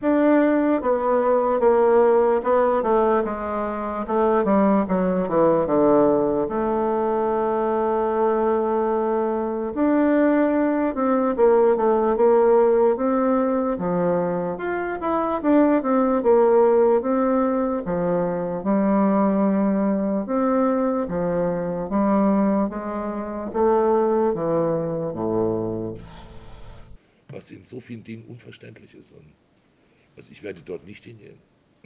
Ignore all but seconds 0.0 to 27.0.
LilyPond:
\new Staff \with { instrumentName = "bassoon" } { \time 4/4 \tempo 4 = 74 d'4 b4 ais4 b8 a8 | gis4 a8 g8 fis8 e8 d4 | a1 | d'4. c'8 ais8 a8 ais4 |
c'4 f4 f'8 e'8 d'8 c'8 | ais4 c'4 f4 g4~ | g4 c'4 f4 g4 | gis4 a4 e4 a,4 | }